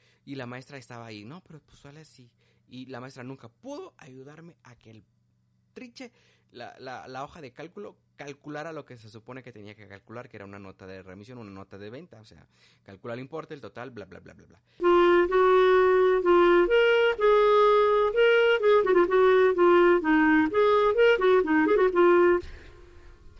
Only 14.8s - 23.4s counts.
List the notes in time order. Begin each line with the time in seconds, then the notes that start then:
14.80 F4
15.28 F#4
16.22 F4
16.67 A#4
17.18 G#4
18.13 A#4
18.60 G#4
18.84 F#4
18.94 F4
19.07 F#4
19.54 F4
20.00 D#4
20.50 G#4
20.94 A#4
21.18 F#4
21.43 D#4
21.66 G#4
21.76 F#4
21.92 F4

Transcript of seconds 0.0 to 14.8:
Y la maestra estaba ahí, no, pero pues sale así. Y la maestra nunca pudo ayudarme a que el triche la, la, la, hoja de cálculo calculara lo que se supone que tenía que calcular, que era una nota de remisión, una nota de venta, o sea, calcular el importe, el total, bla, bla, bla, bla, bla.